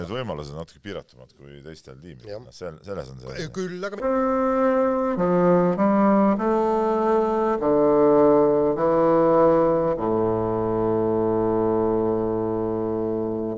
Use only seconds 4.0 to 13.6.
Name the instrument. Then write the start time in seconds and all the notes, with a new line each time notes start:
bassoon
4.00 C4
5.16 F3
5.76 G3
6.38 A3
7.59 D3
8.75 E3
9.97 A2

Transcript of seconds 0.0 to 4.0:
need võimalused on natuke piiratumad kui teistel tiimidel, noh seal, selles on see küll, aga